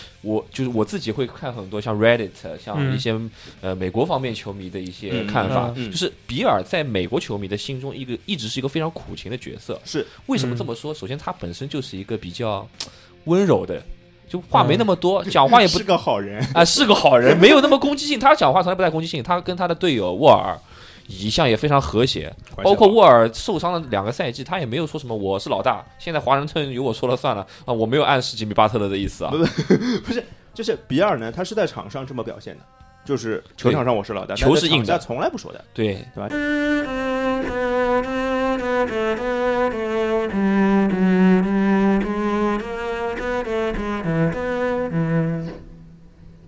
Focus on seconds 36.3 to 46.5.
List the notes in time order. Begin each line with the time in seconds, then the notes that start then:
36.30 D4
36.85 C4
37.48 B3
38.04 C4
38.59 B3
38.89 A3
39.17 B3
39.72 A3
40.32 G3
40.91 F#3
41.43 G3
42.03 G#3
42.60 A#3
43.19 B3
43.45 A3
43.76 G#3
44.04 E3
44.33 B3
44.90 E3